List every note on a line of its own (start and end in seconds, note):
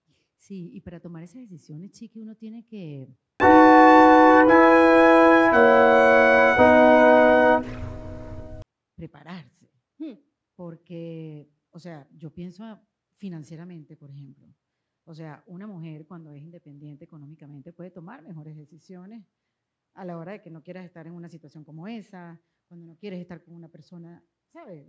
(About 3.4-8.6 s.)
3.40 4.47 D#4
3.40 4.47 F#4
3.40 5.51 B4
3.40 4.45 A5
4.47 5.52 E4
4.47 6.57 E4
4.47 5.52 G#5
5.52 6.57 A#3
5.52 6.56 C#5
5.52 7.62 F#5
6.56 7.62 B3
6.56 7.62 D#4
6.56 7.61 B4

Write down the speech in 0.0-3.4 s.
Sí, y para tomar esas decisiones, chiqui, uno tiene que